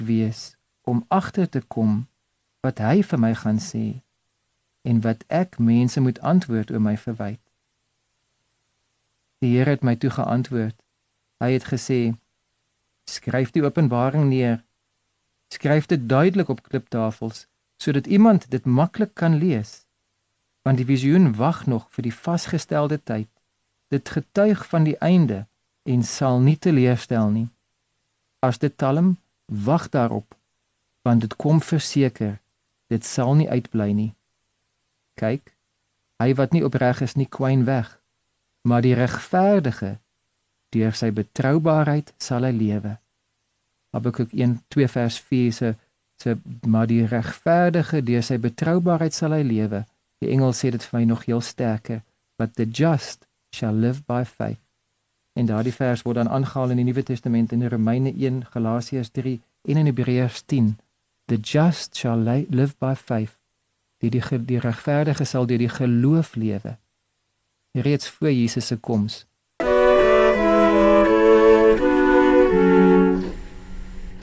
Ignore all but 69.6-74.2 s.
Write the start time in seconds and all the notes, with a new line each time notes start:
69.60 B3 F#4 B4 D5
70.01 A3
70.34 G#3 E4 E5
70.72 D5
71.04 A3 A4 C#5
71.77 B3 D4 F#4 B4
72.48 F#3 C#4 A4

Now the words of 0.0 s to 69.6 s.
wees om agter te kom wat hy vir my gaan sê en wat ek mense moet antwoord oor my verwyte. Die Here het my toe geantwoord. Hy het gesê: Skryf die openbaring neer. Skryf dit duidelik op kliptafels sodat iemand dit maklik kan lees. Want die visioen wag nog vir die vasgestelde tyd. Dit getuig van die einde en sal nie teleurstel nie. As dit talm, wag daarop, want dit kom verseker, dit sal nie uitbly nie. Kyk, hy wat nie opreg is nie kwyn weg, maar die regverdige deur sy betroubaarheid sal hy lewe. Habakuk 1:2 vers 4 se se maar die regverdige deur sy betroubaarheid sal hy lewe. Die engel sê dit vir my nog heel sterker, but the just shall live by faith. En daardie vers word dan aangehaal in die Nuwe Testament in Romeine 1, Galasiërs 3 en in Hebreërs 10. The just shall live by faith die die, die regverdige sal deur die geloof lewe. Reeds voor Jesus se koms